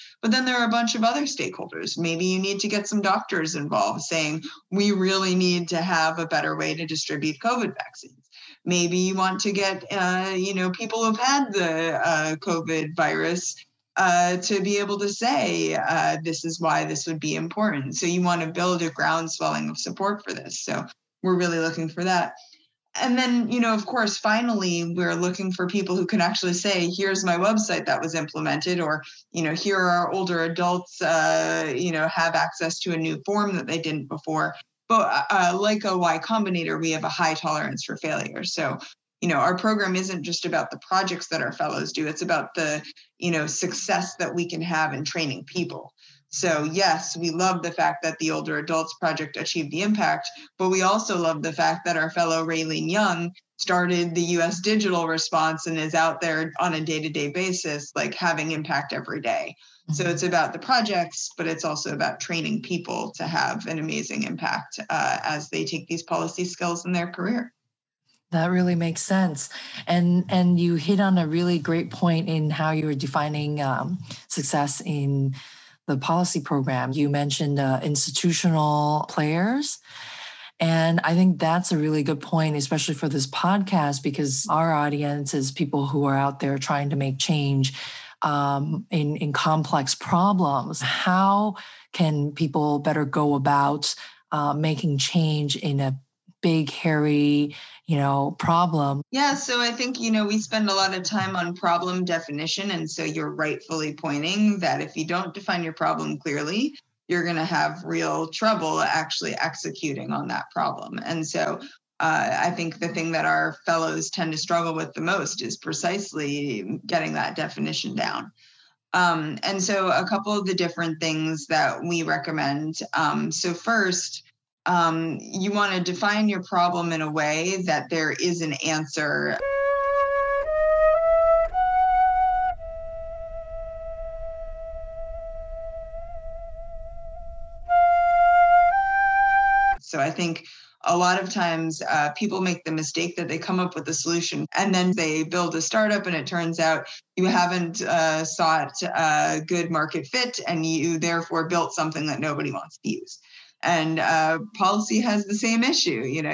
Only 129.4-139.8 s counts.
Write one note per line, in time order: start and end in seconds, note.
129.40 130.43 C#5
130.44 130.94 D#5
130.94 131.46 E5
131.50 132.51 F#5
132.51 137.67 E5
137.67 138.71 F5
138.71 139.74 G5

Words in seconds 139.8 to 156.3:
So, I think a lot of times uh, people make the mistake that they come up with a solution and then they build a startup and it turns out you haven't uh, sought a good market fit and you therefore built something that nobody wants to use. And uh, policy has the same issue. You know